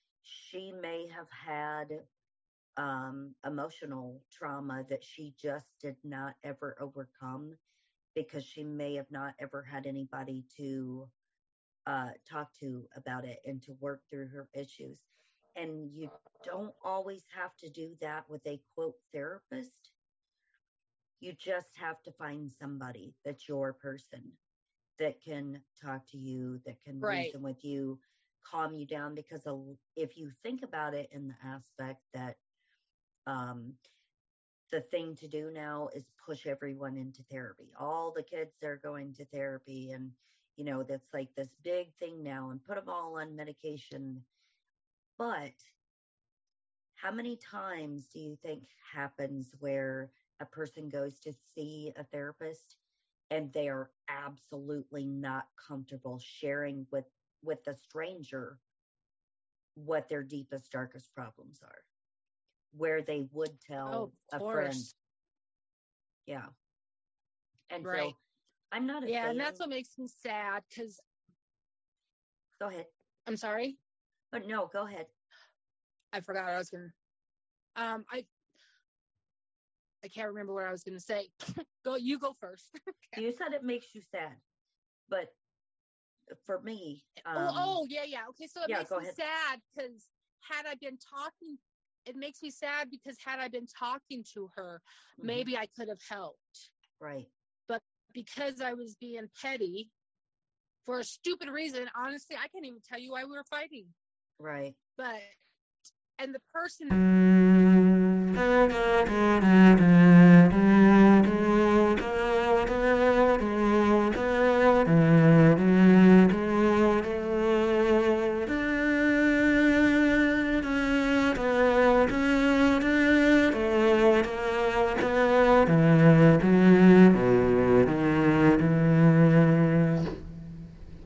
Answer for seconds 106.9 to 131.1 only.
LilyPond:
\new Staff \with { instrumentName = "cello" } { \time 4/4 \tempo 4 = 83 fis2 b8 ais8 gis8 fis8 | f4 g4 gis4 ais4 | b4 gis4 b4 e4 | fis4 gis4 a2 |
d'2. cis'4 | b4 cis'4 d'4 a4 | ais4 b4 e4 fis4 | b,4 dis4 e2 | }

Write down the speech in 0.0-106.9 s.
she may have had um, emotional trauma that she just did not ever overcome because she may have not ever had anybody to uh, talk to about it and to work through her issues. And you don't always have to do that with a quote therapist. You just have to find somebody that's your person that can talk to you, that can right. reason with you, calm you down. Because if you think about it in the aspect that um, the thing to do now is push everyone into therapy. All the kids are going to therapy, and you know that's like this big thing now, and put them all on medication. But how many times do you think happens where a person goes to see a therapist and they are absolutely not comfortable sharing with with a stranger what their deepest darkest problems are where they would oh, tell oh, a friend. Yeah. And right. so I'm not a Yeah, fan. and that's what makes me sad because Go ahead. I'm sorry. But no, go ahead. I forgot I was gonna um I I can't remember what I was gonna say. go you go first. okay. You said it makes you sad. But for me, oh, um, oh, oh yeah, yeah. Okay, so it yeah, makes me ahead. sad because had I been talking it makes me sad because had I been talking to her, mm-hmm. maybe I could have helped. Right. Because I was being petty for a stupid reason, honestly, I can't even tell you why we were fighting. Right. But, and the person